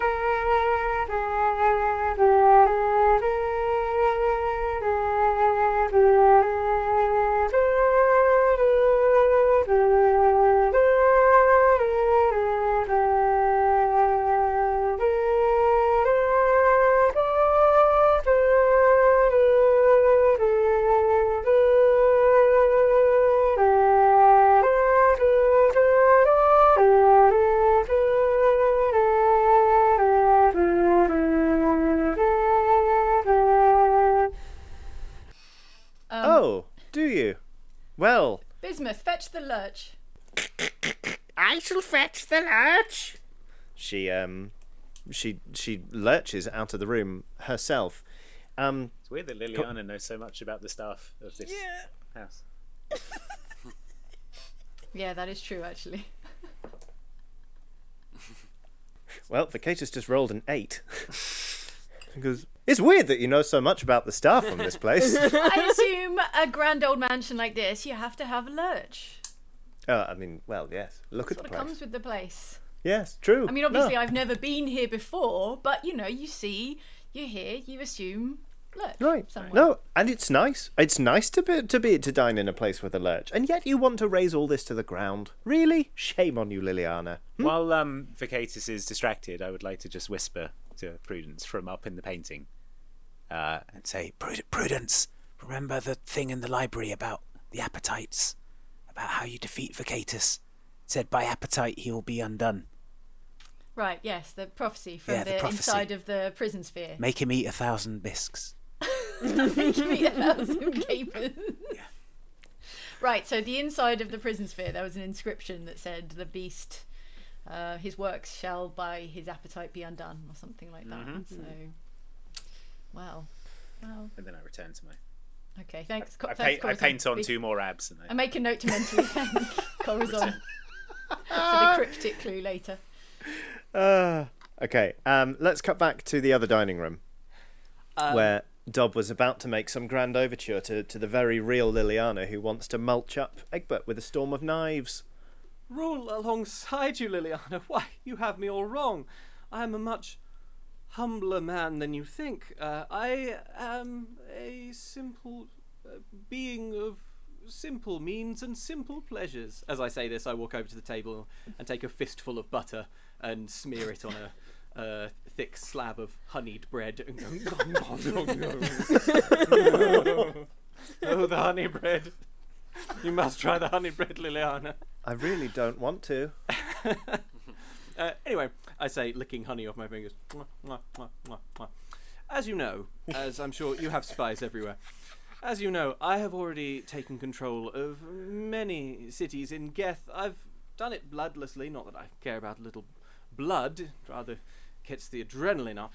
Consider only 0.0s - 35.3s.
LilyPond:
\new Staff \with { instrumentName = "flute" } { \time 4/4 \tempo 4 = 56 ais'4 gis'4 g'8 gis'8 ais'4~ | ais'8 gis'4 g'8 gis'4 c''4 | b'4 g'4 c''4 ais'8 gis'8 | g'2 ais'4 c''4 |
d''4 c''4 b'4 a'4 | b'2 g'4 c''8 b'8 | c''8 d''8 g'8 a'8 b'4 a'4 | g'8 f'8 e'4 a'4 g'4 | }